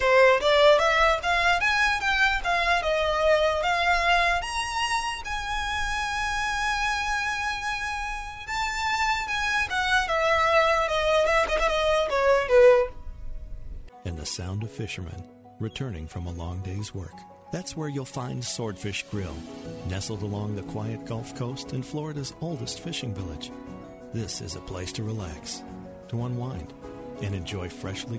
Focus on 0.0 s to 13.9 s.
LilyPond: \new Staff \with { instrumentName = "violin" } { \time 4/4 \tempo 4 = 149 c''4 d''4 e''4 f''4 | gis''4 g''4 f''4 dis''4~ | dis''4 f''2 ais''4~ | ais''4 gis''2.~ |
gis''1~ | gis''4 a''2 gis''4 | fis''4 e''2 dis''4 | e''8 dis''16 e''16 dis''4 cis''4 b'4 | }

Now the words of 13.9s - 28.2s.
and the sound of fishermen returning from a long day's work. That's where you'll find Swordfish Grill, nestled along the quiet Gulf Coast in Florida's oldest fishing village. This is a place to relax, to unwind, and enjoy freshly